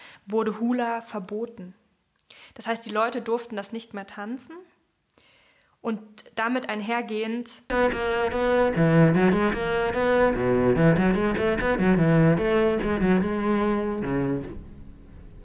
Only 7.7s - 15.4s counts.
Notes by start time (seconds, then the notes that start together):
7.70 B3
7.92 A#3
8.31 B3
8.75 E3
9.15 F#3
9.32 G#3
9.53 A#3
9.93 B3
10.35 B2
10.76 E3
10.97 F#3
11.14 G#3
11.37 A3
11.61 B3
11.78 F#3
11.97 E3
12.37 A3
12.82 G#3
13.00 F#3
13.21 G#3
14.02 C#3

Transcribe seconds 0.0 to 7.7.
wurde Hula verboten. Das heißt, die Leute durften das nicht mehr tanzen und damit einhergehend